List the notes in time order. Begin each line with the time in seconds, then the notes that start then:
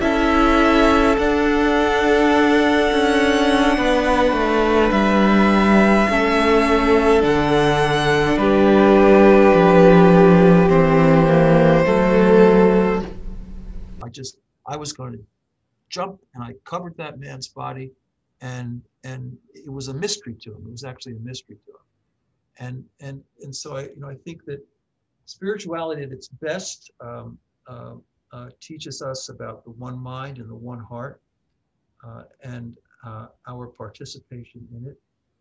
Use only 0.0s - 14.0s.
0.00 C#4 E4 A4 E5
1.17 D4 F#5
2.92 C#4
3.77 B3 B4
4.32 A3
4.90 G3 E5
6.09 A3 C#4 A4
7.20 D3 D4 F#5
8.37 G3 G4 B4
9.54 F3
10.68 E3 C4 C5
11.26 A#3
11.85 F#3 A3 A4